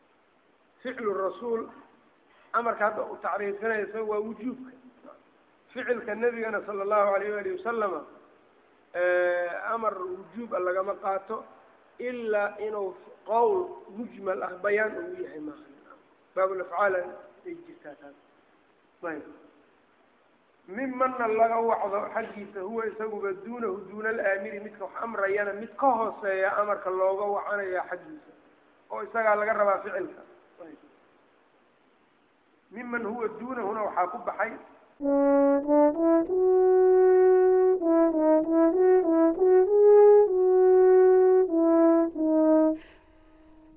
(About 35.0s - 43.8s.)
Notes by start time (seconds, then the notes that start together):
35.00 C#4
35.62 D4
35.94 E4
36.28 F#4
37.80 E4
38.11 D#4
38.43 E4
38.72 F#4
39.03 E4
39.37 F#4
39.66 G#4
40.27 F#4
41.48 E4
42.15 D#4